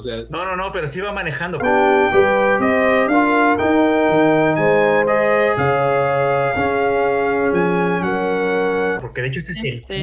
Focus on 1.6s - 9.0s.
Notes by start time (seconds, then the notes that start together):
1.60 B3 D4 G4 G5
2.11 G3 G4 B4
2.59 C4 C5 D#5
3.07 D4 F4 A#4 F5
3.58 D#4 G5
4.08 D#3
4.55 G#3 C5 G#5
5.06 G#4 D#5
5.56 C#3 C#5 F5
6.54 C#4 G#4
7.52 F3 G#5
8.01 F#3 A#4 F#5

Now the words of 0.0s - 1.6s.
sea, es- No, no, no, pero sí va manejando,